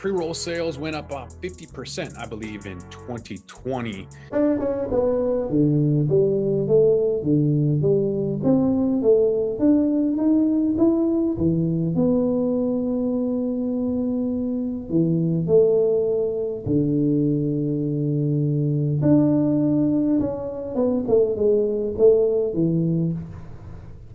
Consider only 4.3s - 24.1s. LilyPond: \new Staff \with { instrumentName = "tuba" } { \time 4/4 \tempo 4 = 102 d'8 cis'8 b4 d4 g4 | a4 d4 g4 c'4 | a4 d'4 dis'4 e'4 | e4 b2.~ |
b2 e4 a4~ | a4 d2.~ | d4 d'2 cis'4 | b8 a8 gis4 a4 e4 | }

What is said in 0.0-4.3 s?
Pre roll sales went up about 50%, I believe, in 2020